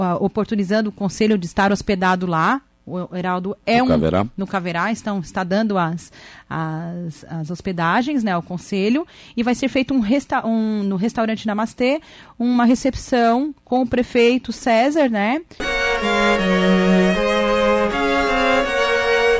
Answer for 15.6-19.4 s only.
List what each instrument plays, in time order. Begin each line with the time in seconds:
15.60 cello A#3, viola A#4, violin C#5 F#5
16.01 cello G#3, violin F5
16.38 cello F#3, violin D#5
17.14 cello G#3, viola G#4, violin C5
17.89 cello C#4, violin C#5 F5
18.27 cello C4
18.64 cello A#3, viola A#4, violin F#5